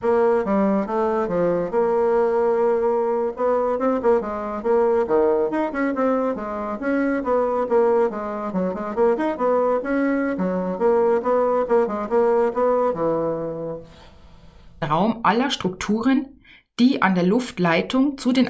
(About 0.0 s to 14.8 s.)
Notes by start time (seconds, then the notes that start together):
0.02 A#3
0.44 G3
0.86 A3
1.28 F3
1.70 A#3
3.36 B3
3.78 C4
4.02 A#3
4.21 G#3
4.62 A#3
5.07 D#3
5.50 D#4
5.72 C#4
5.94 C4
6.35 G#3
6.80 C#4
7.23 B3
7.69 A#3
8.10 G#3
8.53 F#3
8.74 G#3
8.95 A#3
9.17 D#4
9.37 B3
9.83 C#4
10.37 F#3
10.78 A#3
11.22 B3
11.68 A#3
11.87 G#3
12.09 A#3
12.53 B3
12.93 E3